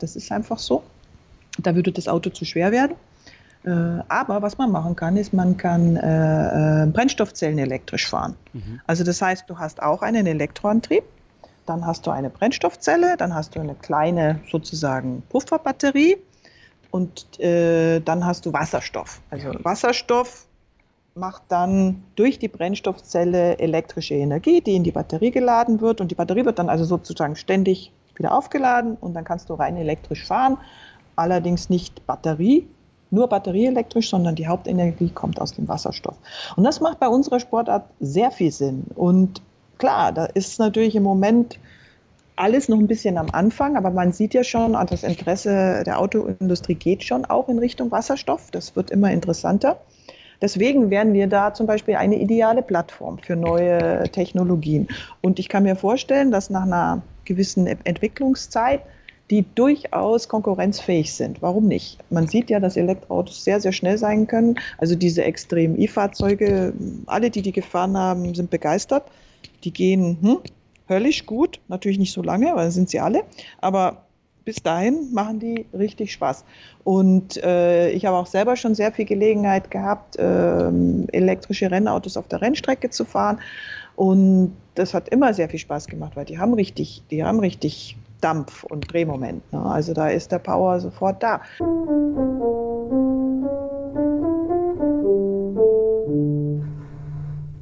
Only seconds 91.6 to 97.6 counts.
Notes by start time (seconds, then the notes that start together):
91.60 E4
91.86 D4
92.16 C4
92.39 A#3
92.90 C4
93.41 C#4
93.95 D4
94.21 E4
94.49 F4
94.79 D4
95.02 G3
95.55 A3
96.06 D3